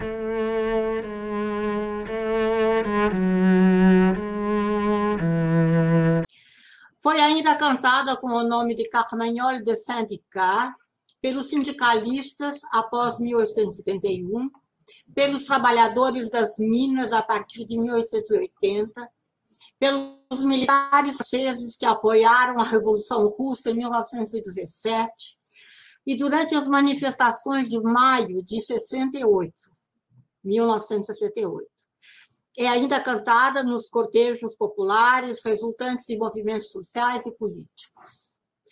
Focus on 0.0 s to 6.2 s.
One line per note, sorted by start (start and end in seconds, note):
0.00 1.03 A3
1.03 2.06 G#3
2.07 2.84 A3
2.84 3.10 G#3
3.11 4.14 F#3
4.15 5.18 G#3
5.19 6.23 E3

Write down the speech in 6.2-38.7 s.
Foi ainda cantada com o nome de Carmagnole de Syndicat pelos sindicalistas após 1871, pelos trabalhadores das minas a partir de 1880 pelos militares franceses que apoiaram a Revolução Russa em 1917 e durante as manifestações de maio de 68, 1968. É ainda cantada nos cortejos populares resultantes de movimentos sociais e políticos.